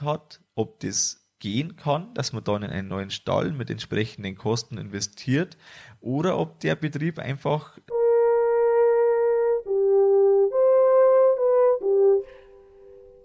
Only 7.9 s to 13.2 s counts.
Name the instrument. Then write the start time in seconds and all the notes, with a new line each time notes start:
horn
7.90 A#4
9.65 G4
10.51 C5
11.37 B4
11.80 G4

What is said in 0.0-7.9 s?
hat, ob das gehen kann, dass man dann in einen neuen Stall mit entsprechenden Kosten investiert oder ob der Betrieb einfach